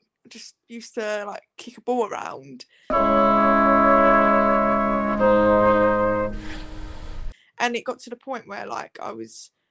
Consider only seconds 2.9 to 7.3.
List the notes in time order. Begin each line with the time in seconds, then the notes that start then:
2.90 C#3 G#3 E4 C#5
5.18 G#2 D#4 C5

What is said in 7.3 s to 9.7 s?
and it got to the point where like I was